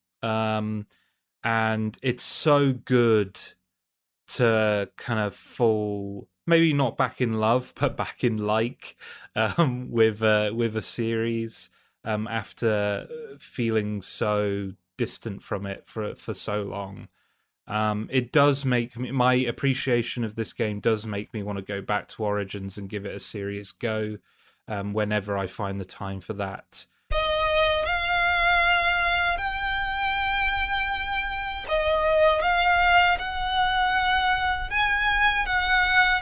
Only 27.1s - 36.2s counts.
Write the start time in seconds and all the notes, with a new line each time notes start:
27.11 D#5
27.85 F5
29.37 G5
31.68 D#5
32.42 F5
33.18 F#5
34.69 G#5
35.45 F#5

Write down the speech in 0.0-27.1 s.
Um, and it's so good to kind of fall maybe not back in love, but back in like um, with uh, with a series um, after feeling so distant from it for for so long. Um, it does make me my appreciation of this game does make me want to go back to Origins and give it a serious go um, whenever I find the time for that.